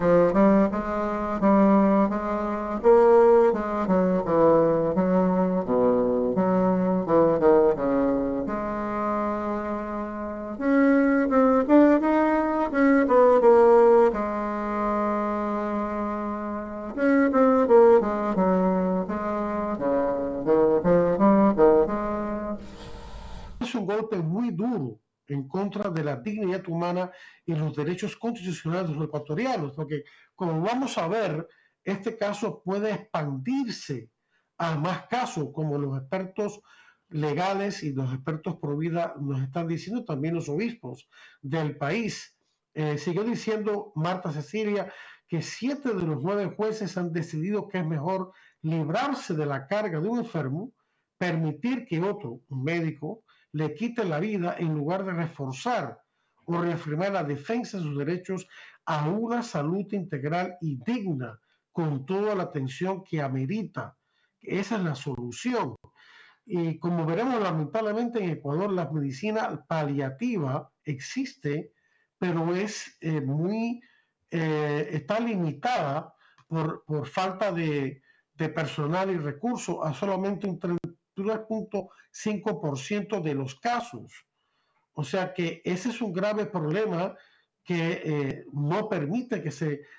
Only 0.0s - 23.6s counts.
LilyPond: \new Staff \with { instrumentName = "bassoon" } { \time 4/4 \tempo 4 = 85 f8 g8 gis4 g4 gis4 | ais4 gis8 fis8 e4 fis4 | b,4 fis4 e8 dis8 cis4 | gis2. cis'4 |
c'8 d'8 dis'4 cis'8 b8 ais4 | gis1 | cis'8 c'8 ais8 gis8 fis4 gis4 | cis4 dis8 f8 g8 dis8 gis4 | }